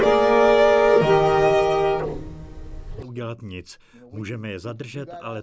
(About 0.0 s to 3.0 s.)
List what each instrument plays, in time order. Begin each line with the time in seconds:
0.00 double bass A#3, saxophone G#4, violin A#4 D5
1.01 double bass D#3, saxophone G4, violin D#5